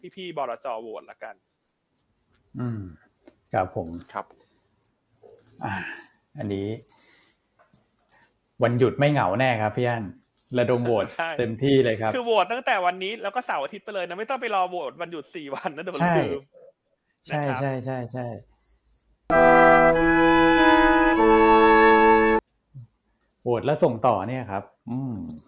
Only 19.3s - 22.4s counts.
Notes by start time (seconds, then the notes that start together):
19.30 E3 B3 G4 E5
19.93 E4 B4 G#5
20.56 D#4
21.15 A3 C#5 A5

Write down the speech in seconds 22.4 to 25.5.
โหวตแล้วส่งต่อเนี่ยครับ อืม